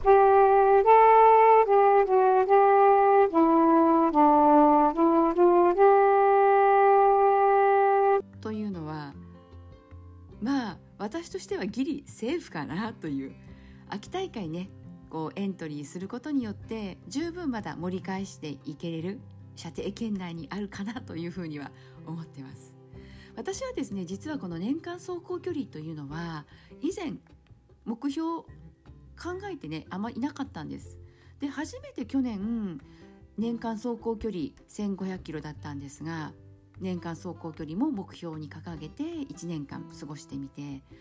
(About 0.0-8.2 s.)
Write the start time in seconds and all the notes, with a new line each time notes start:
0.04 G4
0.83 A4
1.64 G4
2.04 F#4
2.45 G4
3.29 E4
4.11 D4
4.93 E4
5.33 F4
5.73 G4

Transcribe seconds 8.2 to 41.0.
というのはまあ私としてはギリセーフかなという秋大会ねこうエントリーすることによって十分まだ盛り返していけれる射程圏内にあるかなというふうには思ってます。私はですね実はこの年間走行距離というのは以前目標考えてねあんまいなかったんです。で初めて去年 年間走行距離1500キロだったんですが 年間走行距離も目標に掲げて1年間過ごしてみて